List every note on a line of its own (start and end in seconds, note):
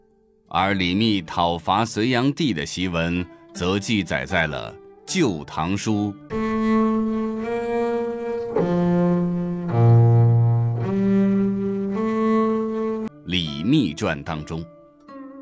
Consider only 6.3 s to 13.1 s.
6.31 7.43 A3
7.43 8.56 A#3
8.58 9.70 F3
9.70 10.82 A#2
10.82 11.96 G3
11.96 13.08 A3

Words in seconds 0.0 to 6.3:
而李密讨伐隋炀帝的檄文，则记载在了《旧唐书·